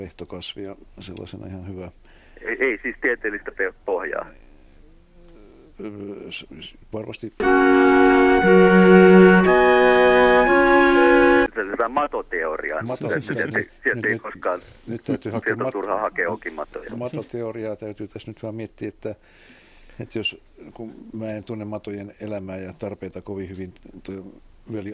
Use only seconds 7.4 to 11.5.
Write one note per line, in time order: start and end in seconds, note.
7.40 8.42 A#3
7.40 8.43 C#4
7.40 8.40 F#4
7.40 9.45 F#5
8.40 9.44 F#3
8.40 10.44 F#4
8.40 9.41 A#4
9.44 10.47 B3
9.44 10.46 D#5
9.44 11.46 G#5
10.44 11.46 C#4
10.44 11.46 F4
10.44 10.96 C#5
10.96 11.46 B4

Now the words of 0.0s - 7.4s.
lehtokasvi ja sellaisena ihan hyvä. Ei, ei siis tieteellistä pohjaa varmasti...